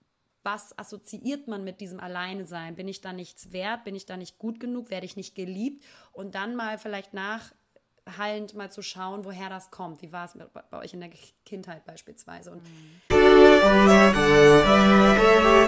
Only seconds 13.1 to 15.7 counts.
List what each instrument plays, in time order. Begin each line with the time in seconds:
13.10 cello D4, viola F#4, violin A4 D5
13.60 cello G3, viola G4, violin B4
13.86 violin C#5 E5
14.12 cello D3, viola A4, violin D5 F#5
14.63 cello G3, viola B4, violin E5
15.17 cello A3, viola A4, violin C#5
15.42 viola G4